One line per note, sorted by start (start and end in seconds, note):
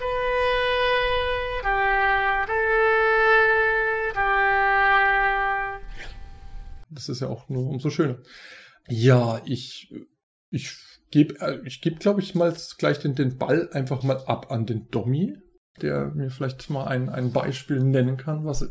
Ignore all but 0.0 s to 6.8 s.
0.00 1.63 B4
1.63 2.46 G4
2.47 4.14 A4
4.14 5.81 G4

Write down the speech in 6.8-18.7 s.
das ist ja auch nur umso schöner. Ja, ich, ich gebe, äh, ich gebe, glaube ich, mal gleich den, den Ball einfach mal ab an den Dommy, der mir vielleicht mal ein, ein Beispiel nennen kann, was,